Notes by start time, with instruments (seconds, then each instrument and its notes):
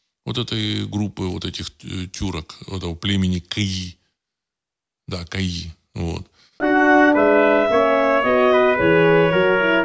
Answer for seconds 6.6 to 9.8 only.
6.60 tuba D4, horn D4, trumpet F#4, clarinet F#5
7.13 tuba G#3, trumpet B4, clarinet E5
7.68 tuba A#3, horn C#4, trumpet C#5
8.22 tuba B3, horn F#4, clarinet D#5
8.52 trumpet B4
8.76 tuba E3, horn G#4, clarinet C#5
9.31 tuba F#3, horn F#4, trumpet A#4
9.59 horn E4